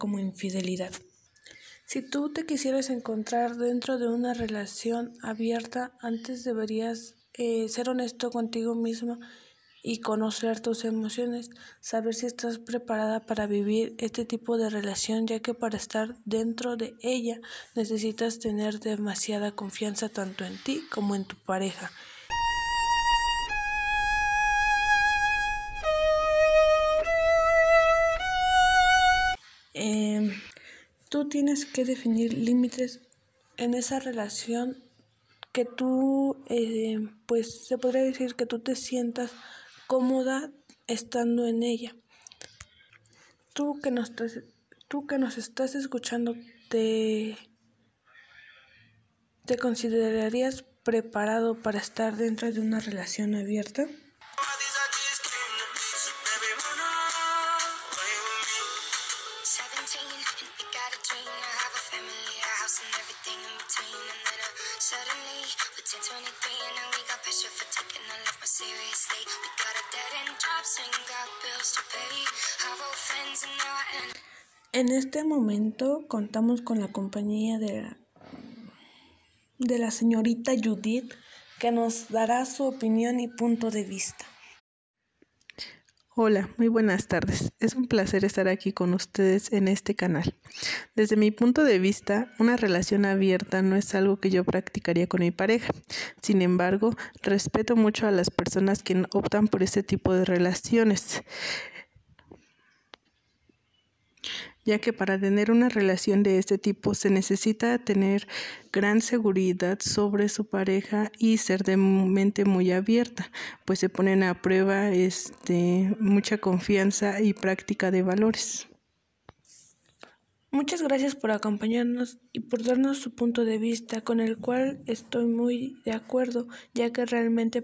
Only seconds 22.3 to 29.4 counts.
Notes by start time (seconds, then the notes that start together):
22.30 A#5
23.48 G#5
25.83 D#5
27.04 E5
28.19 F#5